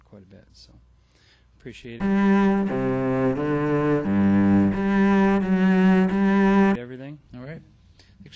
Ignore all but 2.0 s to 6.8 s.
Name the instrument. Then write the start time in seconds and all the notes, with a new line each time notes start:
cello
2.00 G3
2.69 C3
3.36 D3
4.04 G2
4.73 G3
5.41 F#3
6.10 G3